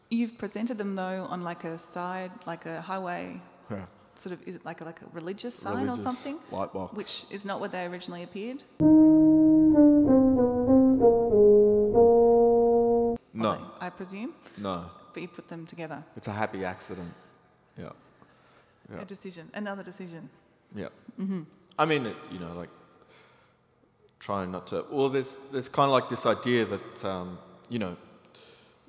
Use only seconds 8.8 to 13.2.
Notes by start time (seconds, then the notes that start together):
8.80 D#4
9.74 D4
10.06 C4
10.36 B3
10.67 C4
11.00 A#3
11.29 G#3
11.93 A#3